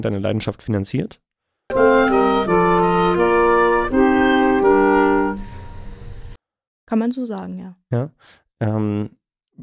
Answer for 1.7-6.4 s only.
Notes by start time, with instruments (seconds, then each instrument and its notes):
1.70 tuba A3, clarinet C4, saxophone C5, oboe F5
2.08 tuba G3, saxophone A#4, oboe D#5
2.45 tuba F3, clarinet F4, saxophone A4, oboe D5
2.81 oboe D#5
3.15 tuba A#3, saxophone A#4, oboe D5
3.89 tuba C4, clarinet D#4, saxophone G4, oboe C5
4.61 tuba G3, clarinet D4, oboe A#4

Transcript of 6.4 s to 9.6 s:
Kann man so sagen, ja. Ähm, wa